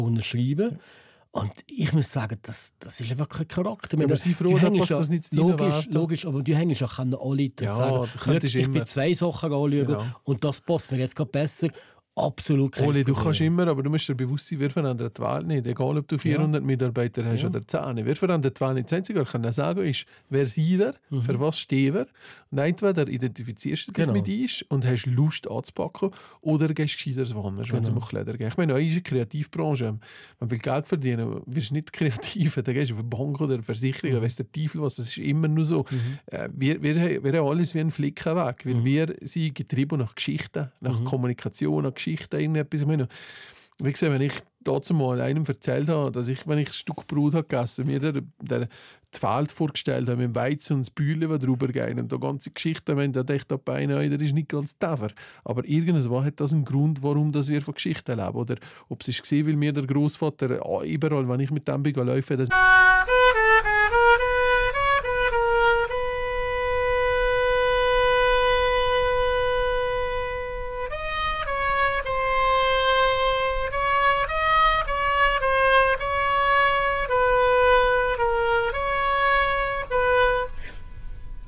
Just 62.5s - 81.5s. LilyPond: \new Staff \with { instrumentName = "oboe" } { \time 4/4 \tempo 4 = 107 fis'4 b'8 a'8 gis'8 ais'8 b'4 | cis''8 b'8 ais'4 b'2~ | b'1~ | b'2. dis''4 |
cis''4 c''2. | cis''4 dis''4 cis''4 c''4 | cis''2 b'2 | ais'4 cis''2 b'4 | }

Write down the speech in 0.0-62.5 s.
unterschreiben. Und ich muss sagen, das, das ist einfach kein Charakter. aber sei froh, dass hängst das nicht logisch, logisch, aber du hängst auch an alle Leute Ja, sagen, könntest «Schau, ich immer. bin zwei Sachen anschauen Ja. und das passt mir jetzt gerade besser. Absolut kein Oli, du Problem. kannst immer, aber du musst dir bewusst sein, wir verändern die Welt nicht. Egal, ob du 400 Mitarbeiter hast oder 10. Wir verändern die Welt nicht. Das Einzige, was ich kann sagen ist, wer sind wir, für was stehen wir. Und entweder identifizierst du dich Genau. mit uns und hast Lust anzupacken oder gehst gescheiter woanders, wenn es um Kleider geht. Ich meine, auch in der Kreativbranche, man will Geld verdienen, wirst du nicht kreativ, dann gehst du auf eine Bank oder eine Versicherung, weiss der Teufel was, das ist immer nur so. Äh, wir, wir, haben- wir haben alles wie ein Flickenweg, weil wir sind getrieben nach Geschichten, nach Kommunikation, nach Geschichten, irgendetwas. Ich meine, wie gesagt, wenn ich dazu mal einem erzählt habe, dass ich, wenn ich ein Stück Brot habe gegessen mir der, der die Welt vorgestellt habe, mit Weizen und Bühle, die drüber gehen und da ganze Geschichten, wenn da denkt, da Beine, der ist nicht ganz tefer. Aber irgendwann hat das einen Grund, warum dass wir von Geschichten leben. Oder ob es gesehen, weil mir der Großvater überall, wenn ich mit dem bin, laufe, dass